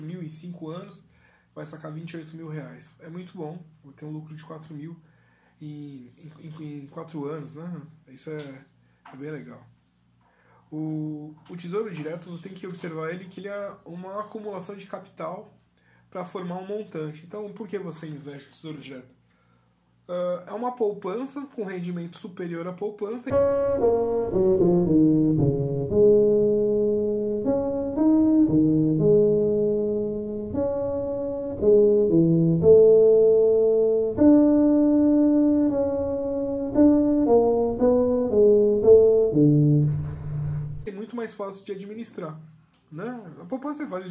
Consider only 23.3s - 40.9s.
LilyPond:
\new Staff \with { instrumentName = "tuba" } { \time 4/4 \tempo 4 = 116 cis'4 ais4 fis8 f8 dis4 | cis4 gis2. | cis'4 dis'4 dis4 gis4~ | gis2 cis'2 |
gis4 e4 a2~ | a4 d'2. | cis'2 d'4 ais4 | b4 gis4 a4 d4 | }